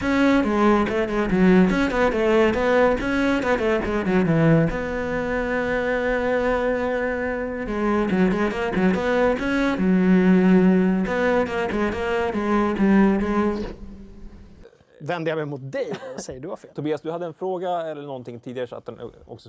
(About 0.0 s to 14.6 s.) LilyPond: \new Staff \with { instrumentName = "cello" } { \time 4/4 \tempo 4 = 141 cis'4 gis4 a8 gis8 fis4 | cis'8 b8 a4 b4 cis'4 | b8 a8 gis8 fis8 e4 b4~ | b1~ |
b2 gis4 fis8 gis8 | ais8 fis8 b4 cis'4 fis4~ | fis2 b4 ais8 gis8 | ais4 gis4 g4 gis4 | }